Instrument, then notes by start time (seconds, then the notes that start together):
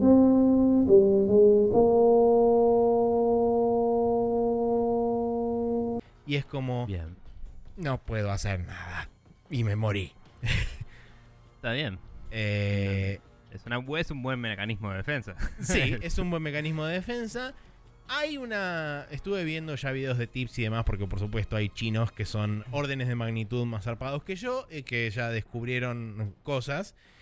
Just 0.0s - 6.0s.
tuba
0.00 C4
0.87 G3
1.27 G#3
1.73 A#3